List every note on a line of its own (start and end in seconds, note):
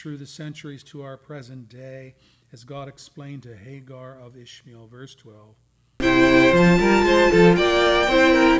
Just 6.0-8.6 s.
6.00 6.52 C3
6.00 6.52 E4
6.00 6.78 C5
6.00 6.54 G5
6.52 6.78 F3
6.52 8.07 F4
6.52 7.55 A5
6.79 7.02 G3
6.79 7.05 A#4
7.02 7.28 G#3
7.02 7.31 C5
7.31 7.56 F3
7.31 7.56 A4
7.55 8.07 A#3
7.55 8.08 D5
7.55 8.59 G5
8.07 8.59 C4
8.07 8.59 E4
8.07 8.33 C5
8.33 8.58 A#4